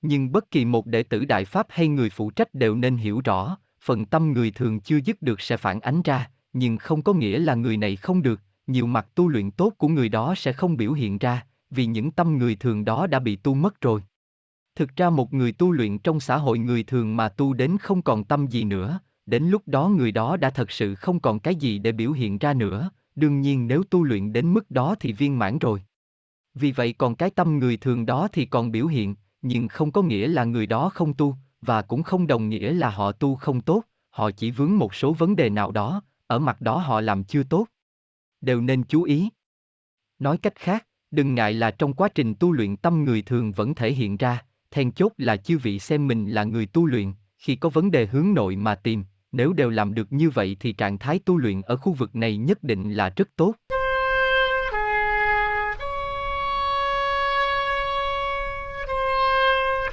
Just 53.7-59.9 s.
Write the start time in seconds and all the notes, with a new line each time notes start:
53.70 C5
54.71 G#4
55.79 C#5
58.87 C5